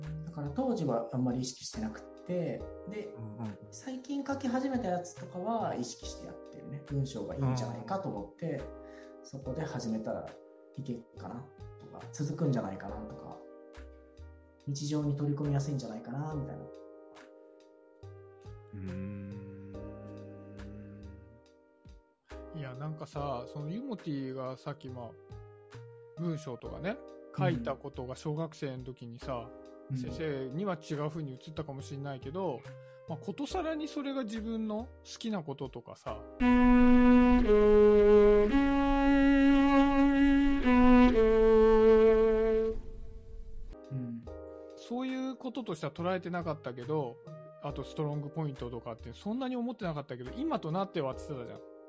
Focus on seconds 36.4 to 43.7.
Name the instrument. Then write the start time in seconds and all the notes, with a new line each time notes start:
viola
36.40 B3
37.45 G#3
38.50 C#4
40.63 B3
41.14 A3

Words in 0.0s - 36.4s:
だから当時はあんまり意識してなくって、で、うんうん。最近書き始めたやつとかは意識してやってるね。文章がいいんじゃないかと思って、そこで始めたらいけるかなとか、続くんじゃないかなとか、日常に取り込みやすいんじゃないかなみたいな。うーん。いや、なんかさ、そのユモティがさっきまあ、文章とかね、書いたことが小学生の時にさ、先生には違う風に映ったかもしれないけど、まあ、ことさらにそれが自分の好きなこととかさ、